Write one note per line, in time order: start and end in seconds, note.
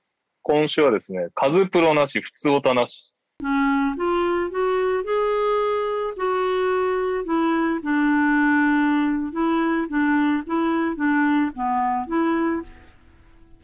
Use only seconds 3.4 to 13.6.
3.40 3.95 C#4
3.96 4.50 F4
4.50 5.03 F#4
5.03 6.13 G#4
6.16 7.24 F#4
7.24 7.79 E4
7.82 9.32 D4
9.32 9.87 E4
9.88 10.43 D4
10.46 10.95 E4
10.95 11.50 D4
11.54 12.06 B3
12.06 12.62 E4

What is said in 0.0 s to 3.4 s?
今週はですね、カズプロなし、普通オタなし。